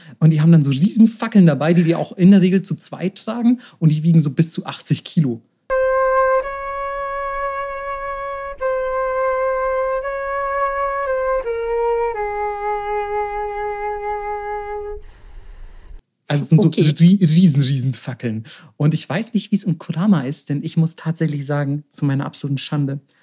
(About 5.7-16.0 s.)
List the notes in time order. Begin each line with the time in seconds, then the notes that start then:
5.70 C5
6.42 C#5
8.60 C5
10.02 C#5
11.07 C5
11.44 A#4
12.14 G#4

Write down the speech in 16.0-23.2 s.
Also es sind okay. so riesen, riesen Fackeln. Und ich weiß nicht, wie es in Kurama ist, denn ich muss tatsächlich sagen, zu meiner absoluten Schande,